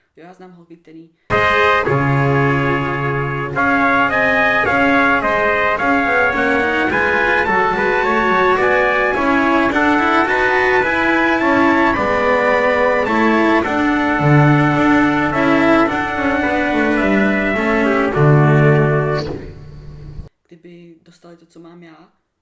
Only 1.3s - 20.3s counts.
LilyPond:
<<
  \new Staff \with { instrumentName = "trumpet" } { \time 4/4 \tempo 4 = 107 dis''4 cis''2. | f''4 gis''4 f''4 dis''4 | f''4 fis''4 gis''4 a''4~ | a''4 gis''2 fis''4 |
a''4 gis''4 a''4 b''4~ | b''4 a''4 fis''2~ | fis''4 e''4 fis''2 | e''2 d''2 | }
  \new Staff \with { instrumentName = "trumpet" } { \time 4/4 c''4 gis'2. | cis''4 dis''4 cis''4 c''4 | cis''2 b'4 a'8 b'8 | cis''4 d''4 cis''4 a'4 |
b'2 cis''4 d''4~ | d''4 cis''4 a'2~ | a'2. b'4~ | b'4 a'8 g'8 fis'2 | }
  \new Staff \with { instrumentName = "cello" } { \time 4/4 gis'4 f'2. | gis'1~ | gis'4 cis'8 dis'8 f'4 fis'4~ | fis'2 e'4 d'8 e'8 |
fis'4 e'2 b4~ | b4 e'4 d'2~ | d'4 e'4 d'2~ | d'4 cis'4 a2 | }
  \new Staff \with { instrumentName = "double bass" } { \time 4/4 gis4 cis2. | cis'4 c'4 cis'4 gis4 | cis'8 b8 ais4 gis4 fis8 gis8 | a8 fis8 b4 cis'4 d'4 |
dis'4 e'4 cis'4 gis4~ | gis4 a4 d'4 d4 | d'4 cis'4 d'8 cis'8 b8 a8 | g4 a4 d2 | }
>>